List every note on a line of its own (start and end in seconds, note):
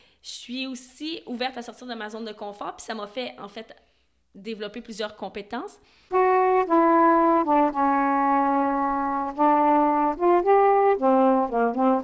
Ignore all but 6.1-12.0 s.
6.11 6.65 F#4
6.66 7.44 E4
7.44 7.71 D4
7.71 9.33 C#4
9.34 10.15 D4
10.16 10.42 F4
10.42 10.96 G4
10.97 11.49 C4
11.49 11.75 A#3
11.75 12.02 C4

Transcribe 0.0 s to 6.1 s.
je suis aussi ouverte à sortir de ma zone de confort, puis ça m'a fait, en fait, développer plusieurs compétences.